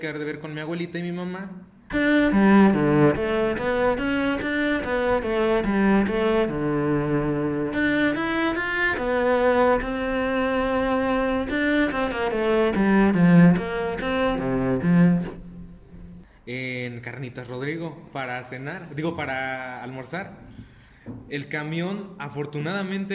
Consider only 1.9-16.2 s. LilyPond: \new Staff \with { instrumentName = "cello" } { \time 4/4 \tempo 4 = 144 d'4 g4 d4 a4 | b4 cis'4 d'4 b4 | a4 g4 a4 d4~ | d2 d'4 e'4 |
f'4 b2 c'4~ | c'2. d'4 | c'8 ais8 a4 g4 f4 | ais4 c'4 c4 f4 | }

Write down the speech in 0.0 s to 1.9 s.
quedar de ver con mi abuelita y mi mamá